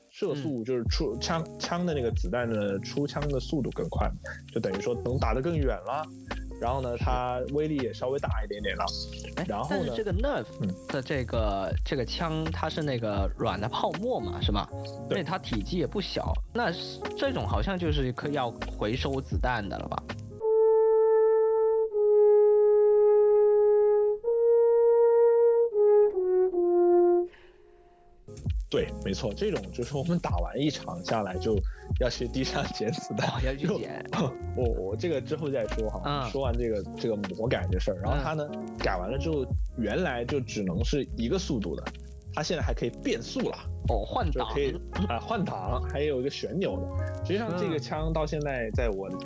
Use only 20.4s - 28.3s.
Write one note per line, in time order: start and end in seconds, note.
20.40 21.90 A4
21.90 24.18 G#4
24.24 25.72 A#4
25.72 26.10 G#4
26.13 26.51 F#4
26.52 27.28 F4